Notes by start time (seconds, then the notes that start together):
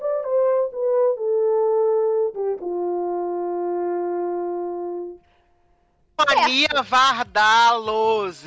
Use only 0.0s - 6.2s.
0.00 D5
0.23 C5
0.72 B4
1.16 A4
2.34 G4
2.61 F4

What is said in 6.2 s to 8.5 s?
a sucesso. Nia Vardalos.